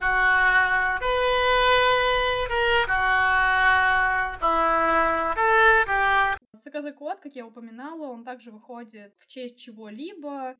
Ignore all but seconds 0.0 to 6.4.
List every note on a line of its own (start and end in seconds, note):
0.00 1.00 F#4
1.00 2.49 B4
2.49 2.86 A#4
2.87 4.37 F#4
4.41 5.36 E4
5.36 5.86 A4
5.86 6.36 G4